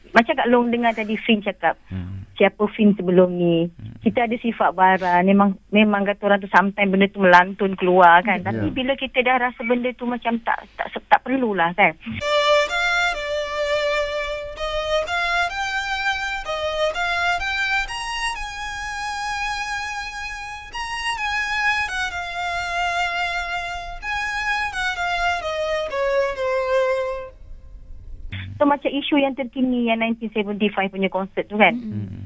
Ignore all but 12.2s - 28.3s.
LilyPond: \new Staff \with { instrumentName = "violin" } { \time 4/4 \tempo 4 = 127 d''4 f''4 d''2~ | d''4 dis''4 f''4 g''4~ | g''4 dis''4 f''4 g''4 | ais''4 gis''2.~ |
gis''2 ais''4 gis''4~ | gis''8 fis''8 f''2.~ | f''4 gis''4. fis''8 f''4 | dis''4 cis''4 c''2 | }